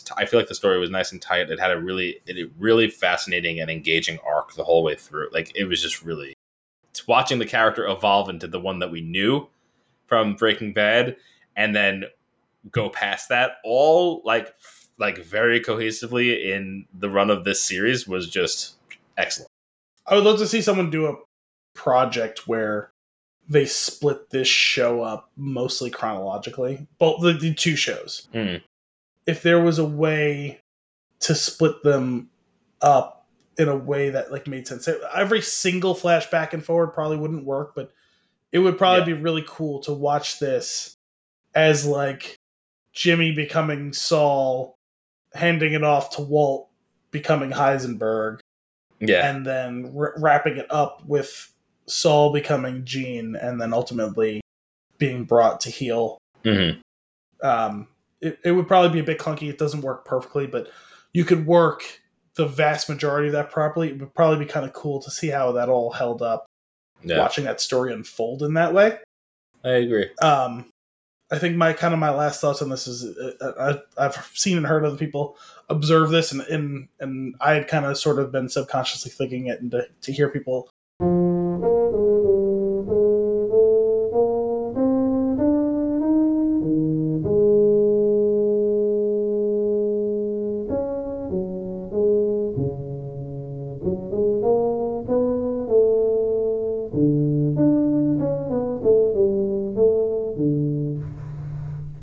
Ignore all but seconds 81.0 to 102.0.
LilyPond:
\new Staff \with { instrumentName = "tuba" } { \time 4/4 \tempo 4 = 96 f4 ais8 gis8 g4 gis4 | a4 ais4 c'4 d'4 | dis'4 dis4 gis2~ | gis2.~ gis8 cis'8~ |
cis'8 fis4 gis4 cis4.~ | cis8 fis8 gis8 ais4 b4 a8~ | a4. d4 d'4 cis'8 | b8 a8 g4 a4 d4 | }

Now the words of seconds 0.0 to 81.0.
T- I feel like the story was nice and tight. It had a really, it, really fascinating and engaging arc the whole way through. Like it was just really. It's watching the character evolve into the one that we knew from Breaking Bad, and then go past that all like like very cohesively in the run of this series was just excellent. I would love to see someone do a project where they split this show up mostly chronologically, both the, the two shows. Mm. If there was a way to split them up in a way that like made sense, every single flashback and forward probably wouldn't work, but it would probably Yeah. be really cool to watch this as like Jimmy becoming Saul, handing it off to Walt becoming Heisenberg, Yeah, and then r- wrapping it up with Saul becoming Gene, and then ultimately being brought to heel. hmm Um, it, it would probably be a bit clunky. It doesn't work perfectly, but you could work the vast majority of that properly. It would probably be kind of cool to see how that all held up, yeah, watching that story unfold in that way. I agree. Um, I think my kind of my last thoughts on this is uh, I, I've seen and heard other people observe this, and and, and I had kind of sort of been subconsciously thinking it, and to, to hear people